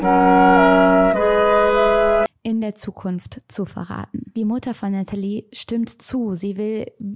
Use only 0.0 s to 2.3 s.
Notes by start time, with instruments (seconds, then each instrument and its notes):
0.00 bassoon F#3, clarinet C#4, oboe A#4, flute F#5
0.57 flute E5
1.12 bassoon G#3, clarinet G#4, oboe B4, flute D#5
1.74 flute E5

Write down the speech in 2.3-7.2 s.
in der Zukunft zu verraten. Die Mutter von Natalie stimmt zu. Sie will